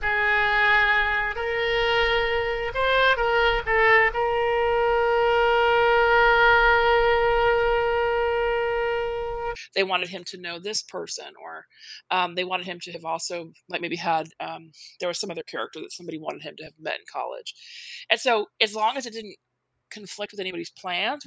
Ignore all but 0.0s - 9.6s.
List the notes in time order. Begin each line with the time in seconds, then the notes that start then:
0.01 G#4
1.35 A#4
2.74 C5
3.16 A#4
3.65 A4
4.13 A#4